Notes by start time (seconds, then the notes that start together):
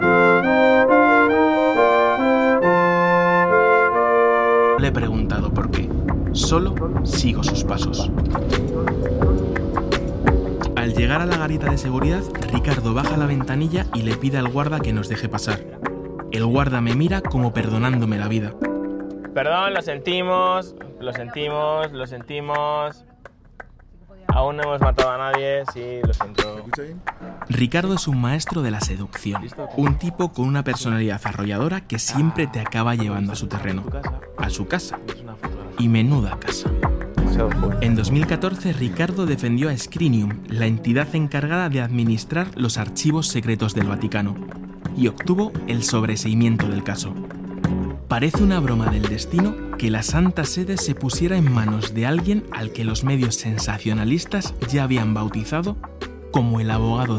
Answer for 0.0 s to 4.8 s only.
0.00 F3 C4 A4 F5
0.41 C4 D#4 C5 G5
0.87 D4 F4 F5
1.08 A#4
1.29 D#4 G5
1.53 C5
1.74 A#3 F4 D5
2.16 C4 E4 C5
2.61 F3 F4 A5
3.49 A3 F5
3.92 A#3 A#4 D5